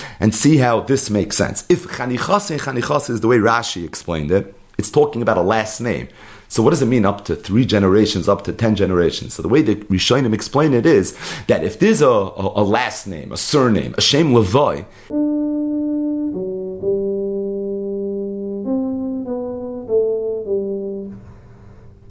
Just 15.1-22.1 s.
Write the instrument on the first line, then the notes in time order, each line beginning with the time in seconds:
tuba
15.10 D4
16.33 F#3
16.81 G3
18.64 C4
19.25 B3
19.87 A3
20.45 G3